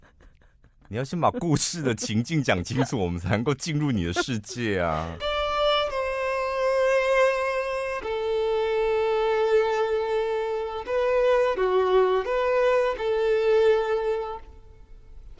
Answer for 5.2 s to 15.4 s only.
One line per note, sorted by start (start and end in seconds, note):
5.20 5.90 D5
5.90 8.01 C5
8.03 10.85 A4
10.86 11.56 B4
11.56 12.25 F#4
12.25 12.95 B4
12.97 14.39 A4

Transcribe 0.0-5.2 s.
你要先把故事的情境讲清楚，我们才能够进入你的世界啊！